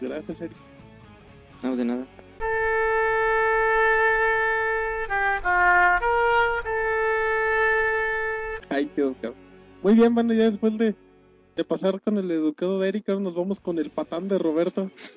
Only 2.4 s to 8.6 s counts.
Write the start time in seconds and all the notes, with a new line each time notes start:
2.40 A4
5.08 G4
5.43 F4
6.00 A#4
6.65 A4